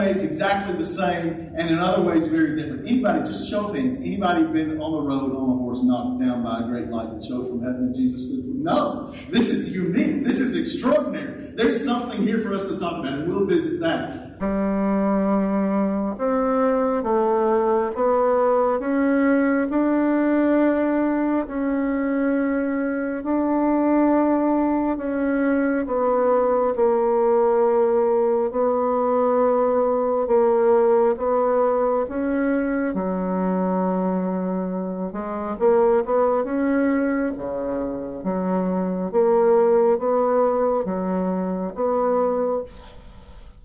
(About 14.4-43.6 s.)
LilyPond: \new Staff \with { instrumentName = "bassoon" } { \time 4/4 \tempo 4 = 68 g2 c'4 a4 | b4 cis'4 d'2 | cis'2 d'2 | cis'4 b4 ais2 |
b2 ais4 b4 | cis'4 fis2~ fis8 gis8 | ais8 b8 cis'4 cis4 fis4 | ais4 b4 fis4 b4 | }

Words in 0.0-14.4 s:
ways exactly the same, and in other ways very different. Anybody, just show things. anybody been on the road on a horse knocked down by a great light that showed from heaven and Jesus stood? No, this is unique. This is extraordinary. There's something here for us to talk about, and we'll visit that.